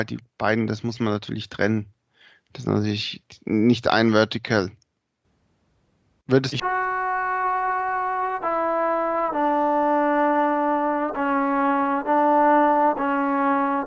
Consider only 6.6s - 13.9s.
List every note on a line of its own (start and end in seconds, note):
6.61 8.41 F#4
8.41 9.32 E4
9.32 11.14 D4
11.15 12.05 C#4
12.05 12.96 D4
12.97 13.86 C#4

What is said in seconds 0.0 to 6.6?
halt die beiden, das muss man natürlich trennen. Das ist natürlich nicht ein Vertical. Würdest